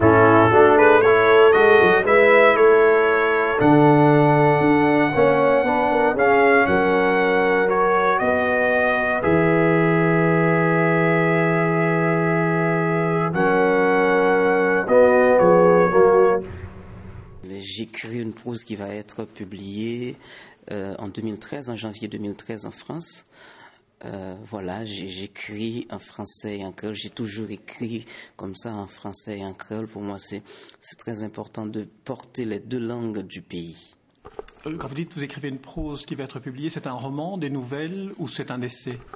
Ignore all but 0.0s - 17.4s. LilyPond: <<
  \new Staff \with { instrumentName = "trumpet" } { \time 4/4 \tempo 4 = 117 a'4. b'8 cis''4 dis''4 | e''4 cis''2 fis''4~ | fis''1 | f''4 fis''2 cis''4 |
dis''2 e''2~ | e''1~ | e''2 fis''2~ | fis''4 dis''4 cis''2 | }
  \new Staff \with { instrumentName = "horn" } { \time 4/4 e'4 fis'8 gis'8 a'2 | b'4 a'2.~ | a'2 cis''4 b'8 ais'8 | gis'4 ais'2. |
b'1~ | b'1~ | b'2 ais'2~ | ais'4 fis'4 gis'4 fis'4 | }
  \new Staff \with { instrumentName = "trombone" } { \time 4/4 cis'4 d'4 e'4 fis'4 | e'2. d'4~ | d'2 cis'4 d'4 | cis'2. fis'4~ |
fis'2 gis'2~ | gis'1~ | gis'2 cis'2~ | cis'4 b2 ais4 | }
  \new Staff \with { instrumentName = "tuba" } { \time 4/4 a,4 a2 gis8 fis8 | gis4 a2 d4~ | d4 d'4 ais4 b4 | cis'4 fis2. |
b2 e2~ | e1~ | e2 fis2~ | fis4 b4 f4 fis4 | }
>>